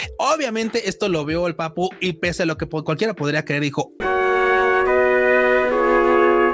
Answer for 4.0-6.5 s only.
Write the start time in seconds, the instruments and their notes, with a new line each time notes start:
4.00 cello A#3, horn F#4, trumpet C#5 F#5
4.85 cello B3, trumpet B4 D#5
5.70 horn F4, trumpet G#4 C#5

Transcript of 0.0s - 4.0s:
obviamente esto lo vio el papu y pese a lo que cualquiera podría creer, dijo,